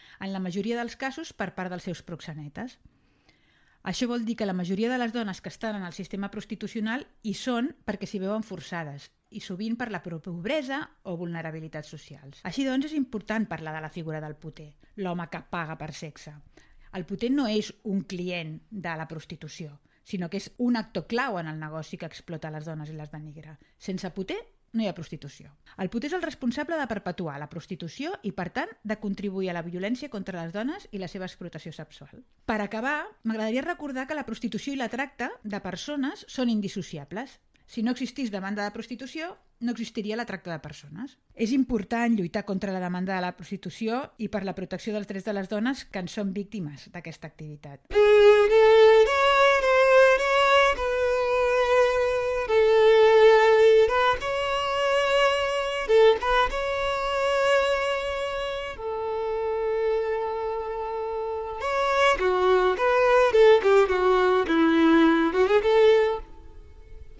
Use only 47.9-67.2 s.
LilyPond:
\new Staff \with { instrumentName = "violin" } { \time 4/4 \tempo 4 = 105 gis'4 a'4 cis''4 c''4 | cis''4 b'2. | a'2~ a'8 b'8 cis''4~ | cis''2 a'8 b'8 cis''4~ |
cis''2. a'4~ | a'1 | cis''4 fis'4 b'4 a'8 g'8 | fis'4 e'4. fis'16 gis'16 a'4 | }